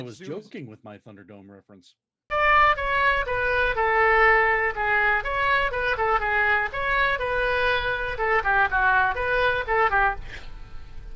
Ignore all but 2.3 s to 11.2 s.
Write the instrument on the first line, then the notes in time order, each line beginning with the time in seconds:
oboe
2.30 D5
2.76 C#5
3.26 B4
3.75 A4
4.75 G#4
5.24 C#5
5.71 B4
5.97 A4
6.20 G#4
6.72 C#5
7.19 B4
8.17 A4
8.43 G4
8.70 F#4
9.15 B4
9.67 A4
9.90 G4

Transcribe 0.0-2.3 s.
was zooms- joking with my Thunderdome reference.